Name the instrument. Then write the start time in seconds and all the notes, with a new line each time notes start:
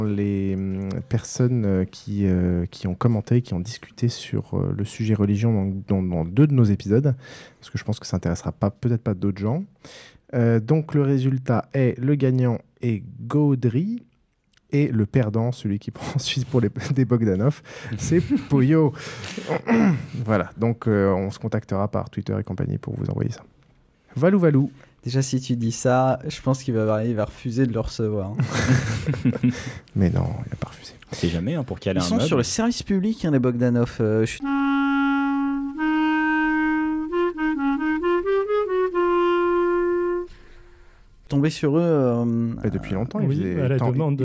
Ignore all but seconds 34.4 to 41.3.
clarinet
34.40 C#4
35.74 D#4
37.09 F4
37.34 D#4
37.54 C#4
37.76 D#4
37.99 F4
38.23 G4
38.45 G#4
38.65 F#4
38.91 F4